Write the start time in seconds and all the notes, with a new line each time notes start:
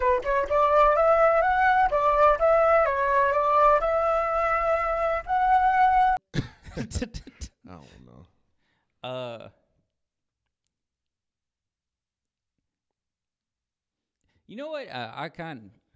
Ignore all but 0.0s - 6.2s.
0.00 B4
0.24 C#5
0.49 D5
0.96 E5
1.41 F#5
1.90 D5
2.39 E5
2.85 C#5
3.32 D5
3.80 E5
5.26 F#5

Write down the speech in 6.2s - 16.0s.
I don't know. uh, you know what? Uh, I can't